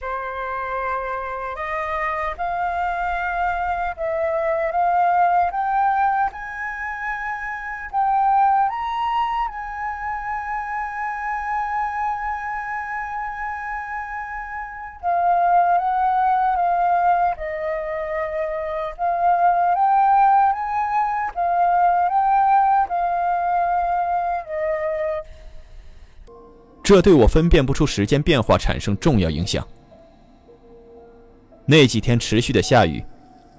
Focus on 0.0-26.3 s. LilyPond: \new Staff \with { instrumentName = "flute" } { \time 4/4 \tempo 4 = 76 c''2 dis''4 f''4~ | f''4 e''4 f''4 g''4 | gis''2 g''4 ais''4 | gis''1~ |
gis''2. f''4 | fis''4 f''4 dis''2 | f''4 g''4 gis''4 f''4 | g''4 f''2 dis''4 | }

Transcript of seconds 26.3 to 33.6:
这对我分辨不出时间变化产生重要影响。那几天持续的下雨，